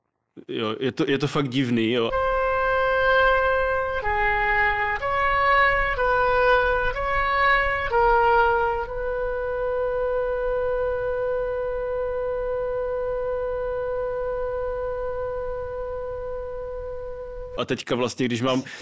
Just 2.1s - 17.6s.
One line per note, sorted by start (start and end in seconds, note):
2.10 4.02 C5
4.02 4.99 G#4
5.00 5.97 C#5
5.97 6.93 B4
6.94 7.90 C#5
7.90 8.87 A#4
8.87 17.57 B4